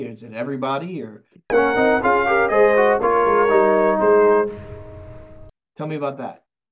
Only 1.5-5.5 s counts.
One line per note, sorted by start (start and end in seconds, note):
1.50 1.75 A#3
1.50 1.75 C#4
1.50 2.01 A#4
1.50 2.02 F#5
1.75 2.00 C4
1.75 2.00 D#4
2.01 2.50 C#4
2.01 2.26 F4
2.01 2.26 G#4
2.01 2.48 F5
2.26 2.50 G4
2.26 2.51 A#4
2.48 2.99 G#3
2.48 2.74 G#4
2.48 3.00 C5
2.48 2.97 D#5
2.76 3.00 F#4
3.00 3.25 A#3
3.00 3.48 F4
3.00 3.98 A#4
3.00 3.99 C#5
3.25 3.49 G#3
3.48 3.98 G3
3.48 4.46 D#4
3.99 4.49 G#3
3.99 4.48 G#4
3.99 4.49 C5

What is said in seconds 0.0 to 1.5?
Is it everybody? Or